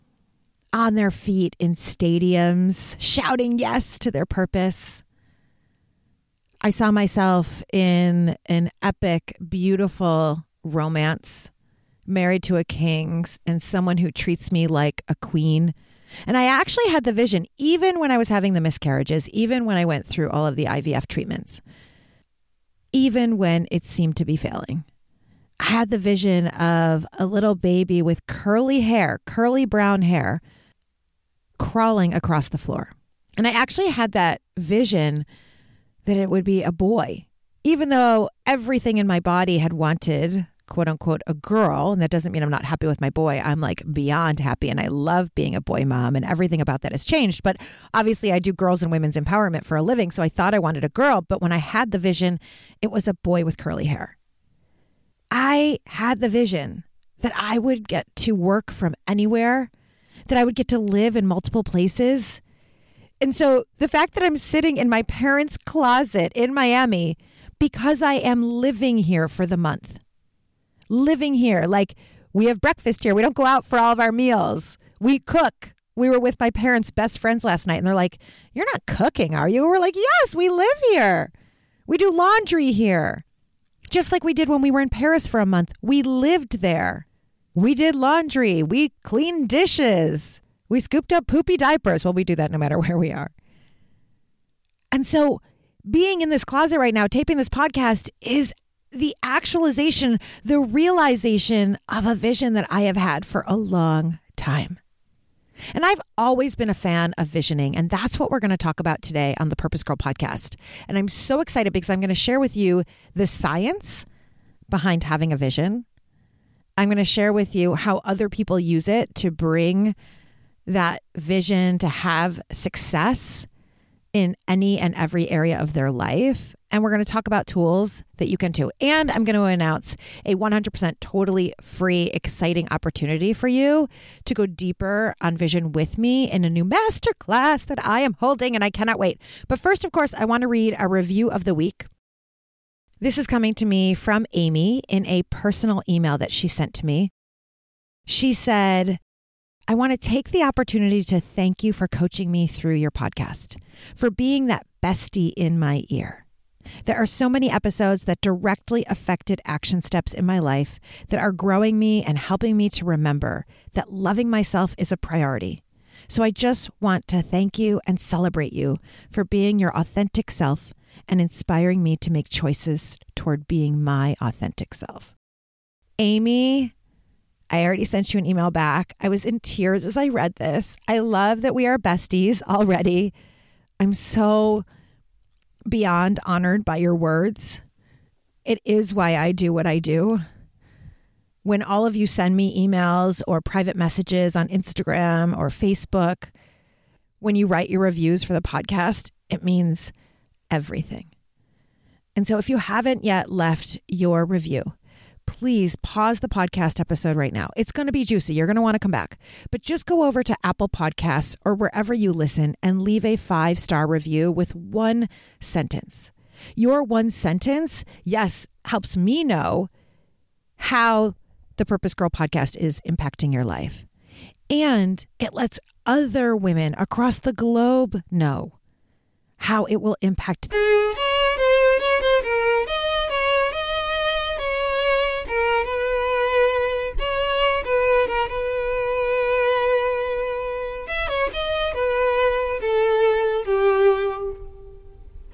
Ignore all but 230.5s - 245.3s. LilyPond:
\new Staff \with { instrumentName = "violin" } { \time 4/4 \tempo 4 = 139 gis'4 cis''4 c''4 cis''8 c''8 | ais'4 dis''4 cis''4 dis''4~ | dis''4 cis''2 ais'4 | b'2. cis''4~ |
cis''8 b'4 ais'8 b'2~ | b'1 | e''8 cis''8 dis''4 b'2 | a'2 g'2 | }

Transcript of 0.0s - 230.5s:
on their feet in stadiums, shouting yes to their purpose. I saw myself in an epic, beautiful romance, married to a king and someone who treats me like a queen. And I actually had the vision, even when I was having the miscarriages, even when I went through all of the IVF treatments, even when it seemed to be failing. I had the vision of a little baby with curly hair, curly brown hair, crawling across the floor. And I actually had that vision that it would be a boy, even though everything in my body had wanted, quote unquote, a girl. And that doesn't mean I'm not happy with my boy. I'm like beyond happy and I love being a boy mom and everything about that has changed. But obviously, I do girls and women's empowerment for a living. So I thought I wanted a girl. But when I had the vision, it was a boy with curly hair. I had the vision that I would get to work from anywhere that I would get to live in multiple places. And so the fact that I'm sitting in my parents' closet in Miami because I am living here for the month, living here, like we have breakfast here. We don't go out for all of our meals. We cook. We were with my parents' best friends last night and they're like, You're not cooking, are you? We're like, Yes, we live here. We do laundry here. Just like we did when we were in Paris for a month. We lived there. We did laundry. We cleaned dishes. We scooped up poopy diapers. Well, we do that no matter where we are. And so, being in this closet right now, taping this podcast, is the actualization, the realization of a vision that I have had for a long time. And I've always been a fan of visioning, and that's what we're going to talk about today on the Purpose Girl podcast. And I'm so excited because I'm going to share with you the science behind having a vision. I'm going to share with you how other people use it to bring that vision to have success in any and every area of their life. And we're going to talk about tools that you can too. And I'm going to announce a 100% totally free, exciting opportunity for you to go deeper on vision with me in a new masterclass that I am holding. And I cannot wait. But first, of course, I want to read a review of the week. This is coming to me from Amy in a personal email that she sent to me. She said, I want to take the opportunity to thank you for coaching me through your podcast, for being that bestie in my ear. There are so many episodes that directly affected action steps in my life that are growing me and helping me to remember that loving myself is a priority. So I just want to thank you and celebrate you for being your authentic self and inspiring me to make choices toward being my authentic self. Amy, I already sent you an email back. I was in tears as I read this. I love that we are besties already. I'm so beyond honored by your words. It is why I do what I do. When all of you send me emails or private messages on Instagram or Facebook, when you write your reviews for the podcast, it means everything. And so if you haven't yet left your review, please pause the podcast episode right now. It's going to be juicy. You're going to want to come back. But just go over to Apple Podcasts or wherever you listen and leave a five star review with one sentence. Your one sentence, yes, helps me know how the Purpose Girl podcast is impacting your life. And it lets other women across the globe know how it will impact